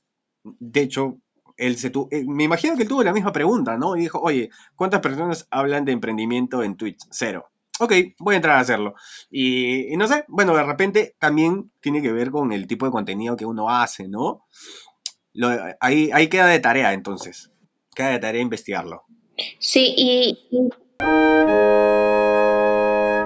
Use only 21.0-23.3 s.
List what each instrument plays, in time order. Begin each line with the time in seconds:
21.00 tuba D#4, trombone D#4, horn A#4, trumpet G5
21.46 tuba G#3, horn C5, trumpet G#5